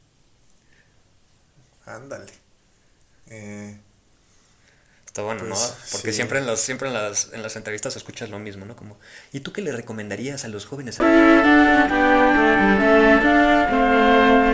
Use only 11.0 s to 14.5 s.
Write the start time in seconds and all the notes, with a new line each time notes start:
11.00 C#4 E4 A4 E5
11.43 D4 F#5
11.71 C#4
11.88 B3 D4 G4 G5
12.35 A3 A4
12.59 G3
12.77 A3 C#4 E5
13.21 D4 F5
13.68 A3 C4 C5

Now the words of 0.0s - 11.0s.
Ándale. Eh, Está bueno, ¿no? Pues, Porque sí. siempre, en, los, siempre en, las, en las entrevistas escuchas lo mismo, ¿no? Como, ¿y tú qué le recomendarías a los jóvenes